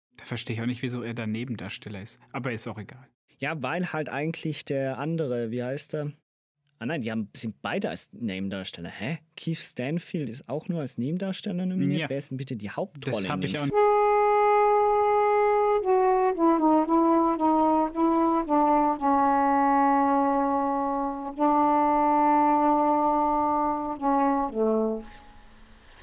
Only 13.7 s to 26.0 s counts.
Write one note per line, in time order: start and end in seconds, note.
13.70 15.81 G#4
15.81 16.33 F#4
16.34 16.59 E4
16.59 16.85 D#4
16.85 17.36 E4
17.36 17.89 D#4
17.91 18.44 E4
18.44 18.96 D4
18.96 21.33 C#4
21.33 23.96 D4
23.96 24.49 C#4
24.49 25.02 A3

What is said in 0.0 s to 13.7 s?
Da verstehe ich auch nicht, wieso er der Nebendarsteller ist. Aber ist auch egal. Ja, weil halt eigentlich der andere, wie heißt er? Ah nein, die haben, sind beide als Nebendarsteller. Hä? Keith Stanfield ist auch nur als Nebendarsteller nominiert? Ja. Wer ist denn bitte die Hauptrolle? Das habe ich auch Film?